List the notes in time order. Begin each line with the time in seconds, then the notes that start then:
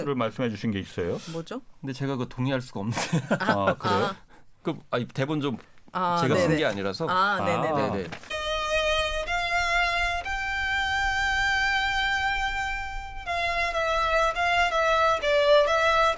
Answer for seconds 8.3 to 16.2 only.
8.30 D#5
9.26 F5
10.24 G5
13.25 F5
13.73 E5
14.35 F5
14.71 E5
15.21 D5
15.67 E5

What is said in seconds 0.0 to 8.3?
말씀해 주신 게 있어요. 뭐죠? 근데 제가 그 동의할 수가 없는데. 아, 아 그래요? 아. 그 아, 대본 좀 아, 제가 쓴 게 아니라서. 아, 네네. 아, 네네.